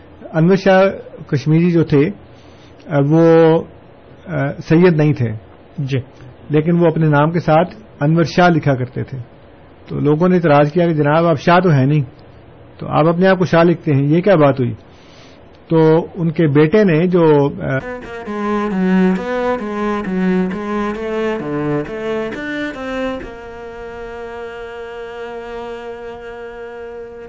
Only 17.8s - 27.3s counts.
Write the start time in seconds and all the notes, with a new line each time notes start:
17.80 B3
18.04 A#3
18.26 G#3
18.71 F#3
19.16 B3
19.59 G#3
20.05 F#3
20.52 G#3
20.95 A3
21.40 D3
21.87 A3
22.34 D4
22.74 C4
23.23 A#3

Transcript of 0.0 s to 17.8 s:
انور شاہ کشمیری جو تھے وہ سید نہیں تھے۔ جی۔ لیکن وہ اپنے نام کے ساتھ انور شاہ لکھا کرتے تھے۔ تو لوگوں نے اعتراض کیا کہ جناب آپ شاہ تو ہے نہیں۔ تو آپ اپنے آپ کو شاہ لکھتے ہیں یہ کیا بات ہوئی؟ تو ان کے بیٹے نے جو